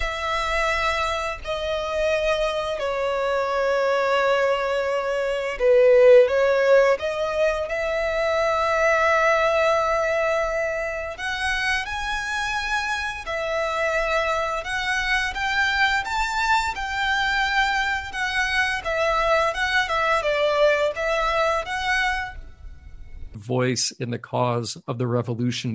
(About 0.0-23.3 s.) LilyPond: \new Staff \with { instrumentName = "violin" } { \time 4/4 \tempo 4 = 86 e''2 dis''2 | cis''1 | b'4 cis''4 dis''4 e''4~ | e''1 |
fis''4 gis''2 e''4~ | e''4 fis''4 g''4 a''4 | g''2 fis''4 e''4 | fis''8 e''8 d''4 e''4 fis''4 | }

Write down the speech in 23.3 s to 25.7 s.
voice in the cause of the revolution.